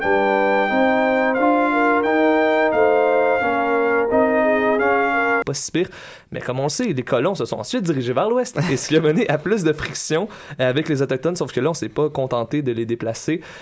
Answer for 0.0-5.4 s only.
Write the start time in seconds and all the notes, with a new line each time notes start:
0.00 G3 D4 B4 G5
0.68 C4 D#4 C5
1.34 D4 F4 F5
1.72 A#4
2.03 D#4 G5
2.71 A3 C5 F5
3.40 A#3 C#4 A#4
4.10 C4 D#4 D#5
4.42 G#4
4.79 C#4 F5
5.13 A#4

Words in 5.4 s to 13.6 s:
pas si pire. Mais comme les colons se sont ensuite dirigés vers l'ouest. Et ce qui a mené à plus de friction euh, avec les Autochtones, sauf que là, on s'est pas contenté de les déplacer.